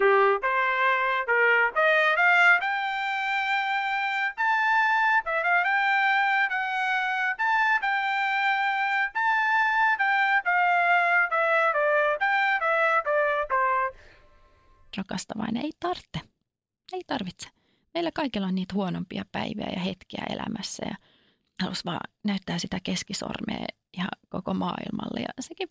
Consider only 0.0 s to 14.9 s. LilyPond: \new Staff \with { instrumentName = "trumpet" } { \time 4/4 \tempo 4 = 138 g'4 c''2 ais'4 | dis''4 f''4 g''2~ | g''2 a''2 | e''8 f''8 g''2 fis''4~ |
fis''4 a''4 g''2~ | g''4 a''2 g''4 | f''2 e''4 d''4 | g''4 e''4 d''4 c''4 | }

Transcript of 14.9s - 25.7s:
rakastavainen. Ei tarvitse. Ei tarvitse. Meillä kaikilla on niitä huonompia päiviä ja hetkiä elämässä ja halus vaan näyttää sitä keskisormea ja koko maailmalle ja sekin